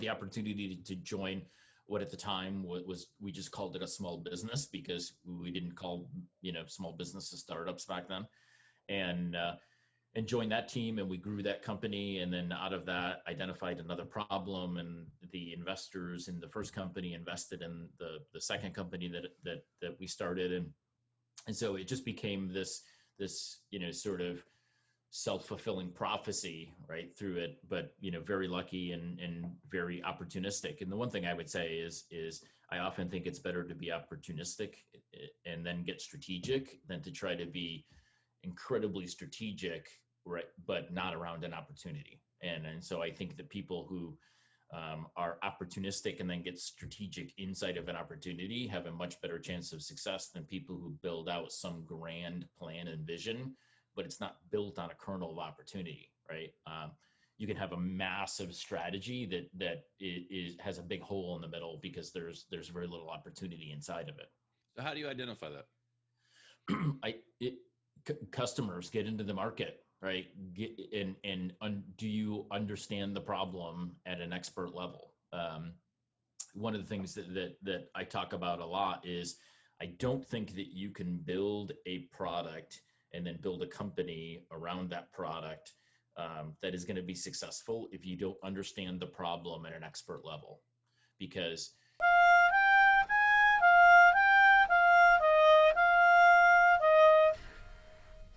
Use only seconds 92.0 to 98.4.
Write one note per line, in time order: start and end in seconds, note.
92.00 92.50 F5
92.50 93.04 G5
93.08 93.60 G#5
93.60 94.13 F5
94.13 94.66 G5
94.68 95.19 F5
95.19 95.73 D#5
95.74 96.79 F5
96.79 97.33 D#5